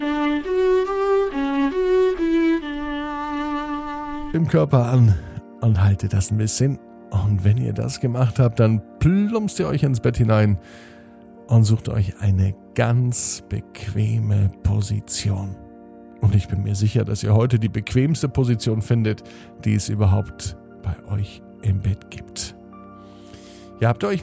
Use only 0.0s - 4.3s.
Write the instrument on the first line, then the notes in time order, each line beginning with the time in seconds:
viola
0.00 D4
0.45 F#4
0.86 G4
1.32 C#4
1.71 F#4
2.18 E4
2.61 D4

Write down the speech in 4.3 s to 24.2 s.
im Körper an und haltet das ein bisschen. Und wenn ihr das gemacht habt, dann plumpst ihr euch ins Bett hinein und sucht euch eine ganz bequeme Position. Und ich bin mir sicher, dass ihr heute die bequemste Position findet, die es überhaupt bei euch im Bett gibt. Ja, habt ihr euch